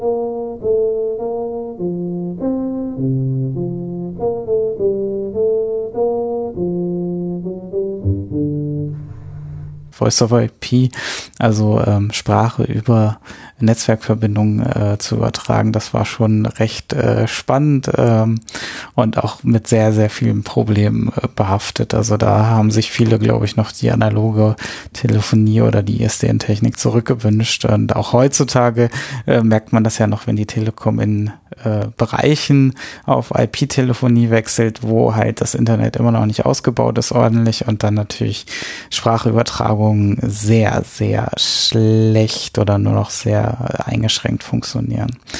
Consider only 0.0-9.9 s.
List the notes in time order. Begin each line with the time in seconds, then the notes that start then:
0.00 A#3
0.61 A3
1.18 A#3
1.78 F3
2.40 C4
2.96 C3
3.55 F3
4.19 A#3
4.46 A3
4.78 G3
5.33 A3
5.94 A#3
6.55 F3
7.43 F#3
7.71 G3
8.03 G2
8.31 D3